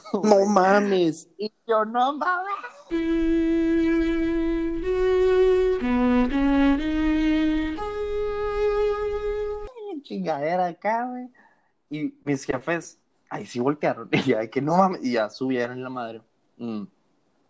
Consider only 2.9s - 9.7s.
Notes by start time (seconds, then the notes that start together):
2.90 E4
4.82 F#4
5.81 B3
6.31 C#4
6.78 D#4
7.77 G#4